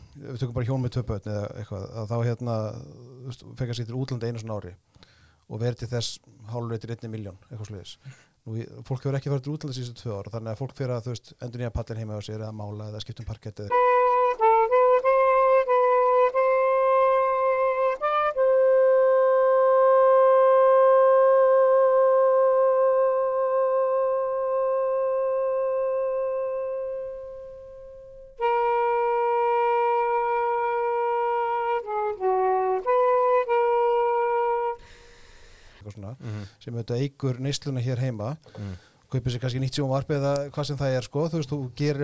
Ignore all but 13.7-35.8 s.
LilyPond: \new Staff \with { instrumentName = "saxophone" } { \time 4/4 \tempo 4 = 91 b'4 a'8 b'8 c''4 b'4 | c''2~ c''8 d''8 c''4~ | c''1~ | c''1~ |
c''1~ | c''2~ c''16 ais'4.~ ais'16~ | ais'2.~ ais'8 gis'8 | fis'4 b'4 ais'2 | }